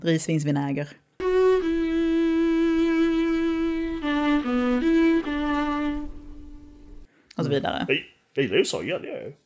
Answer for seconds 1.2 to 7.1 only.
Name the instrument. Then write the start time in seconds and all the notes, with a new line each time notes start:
viola
1.20 F#4
1.61 E4
4.02 D4
4.44 B3
4.81 E4
5.25 D4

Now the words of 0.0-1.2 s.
Risvinsvinäger